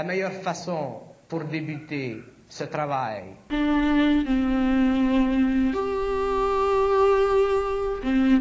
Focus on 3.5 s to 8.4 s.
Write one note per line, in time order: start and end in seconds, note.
3.50 4.25 D4
4.25 5.73 C4
5.73 8.01 G4
8.03 8.41 C4